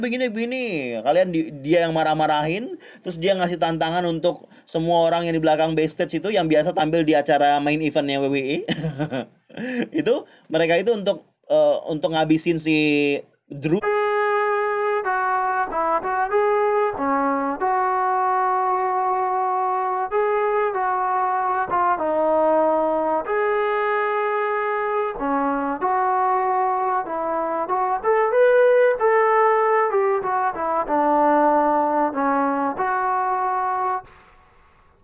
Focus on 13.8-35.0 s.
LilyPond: \new Staff \with { instrumentName = "trombone" } { \time 4/4 \tempo 4 = 95 gis'2 fis'4 e'8 fis'8 | gis'4 cis'4 fis'2~ | fis'2 gis'4 fis'4~ | fis'8 f'8 dis'2 gis'4~ |
gis'2 cis'4 fis'4~ | fis'4 e'4 fis'8 a'8 b'4 | a'4. g'8 fis'8 e'8 d'4~ | d'4 cis'4 fis'2 | }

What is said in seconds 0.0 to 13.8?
begini begini. Kalian di, dia yang marah-marahin, terus dia ngasih tantangan untuk semua orang yang di belakang backstage itu yang biasa tampil di acara main eventnya WWE. itu mereka itu untuk uh, untuk ngabisin si Drew